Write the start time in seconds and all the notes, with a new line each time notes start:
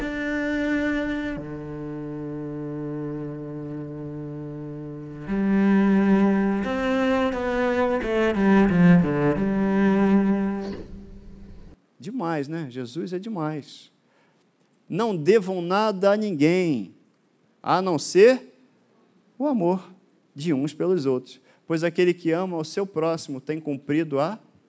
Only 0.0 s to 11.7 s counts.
0.00 D4
1.36 D3
5.27 G3
6.64 C4
7.32 B3
8.02 A3
8.35 G3
8.69 F3
9.02 D3
9.35 G3